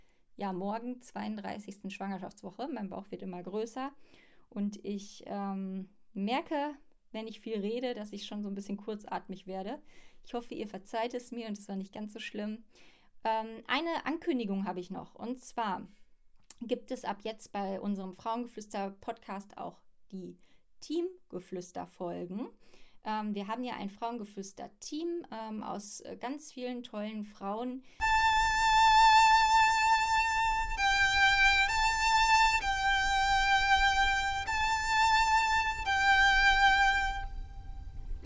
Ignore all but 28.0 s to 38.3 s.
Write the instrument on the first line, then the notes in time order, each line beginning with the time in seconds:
violin
28.00 A5
30.77 G5
31.68 A5
32.60 G5
34.46 A5
35.85 G5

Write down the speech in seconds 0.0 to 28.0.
ja, morgen 32. Schwangerschaftswoche. Mein Bauch wird immer größer und ich ähm, merke, wenn ich viel rede, dass ich schon so ein bisschen kurzatmig werde. Ich hoffe, ihr verzeiht es mir und es war nicht ganz so schlimm. Ähm, eine Ankündigung habe ich noch und zwar gibt es ab jetzt bei unserem Frauengeflüster-Podcast auch die Teamgeflüster-Folgen. Ähm, wir haben ja ein Frauengeflüster-Team ähm, aus äh, ganz vielen tollen Frauen,